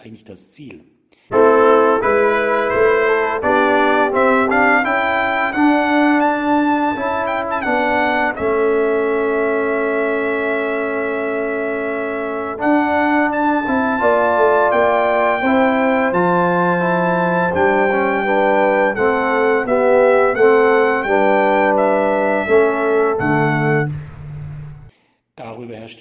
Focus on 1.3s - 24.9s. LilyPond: <<
  \new Staff \with { instrumentName = "trumpet" } { \time 4/4 \tempo 4 = 85 a'4 b'4 c''4 d''4 | e''8 f''8 g''4 fis''4 a''4~ | a''8 g''16 a''16 fis''4 e''2~ | e''1 |
fis''4 a''2 g''4~ | g''4 a''2 g''4~ | g''4 fis''4 e''4 fis''4 | g''4 e''2 fis''4 | }
  \new Staff \with { instrumentName = "horn" } { \time 4/4 e'4 b'4. a'8 g'4~ | g'4 a'2.~ | a'1~ | a'1~ |
a'2 d''2 | c''1 | b'4 a'4 g'4 a'4 | b'2 a'2 | }
  \new Staff \with { instrumentName = "trombone" } { \time 4/4 c'4 e'2 d'4 | c'8 d'8 e'4 d'2 | e'4 d'4 cis'2~ | cis'1 |
d'4. e'8 f'2 | e'4 f'4 e'4 d'8 cis'8 | d'4 c'4 b4 c'4 | d'2 cis'4 a4 | }
  \new Staff \with { instrumentName = "tuba" } { \time 4/4 a4 gis4 a4 b4 | c'4 cis'4 d'2 | cis'4 b4 a2~ | a1 |
d'4. c'8 ais8 a8 ais4 | c'4 f2 g4~ | g4 a4 b4 a4 | g2 a4 d4 | }
>>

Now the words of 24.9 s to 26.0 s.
Darüber herrscht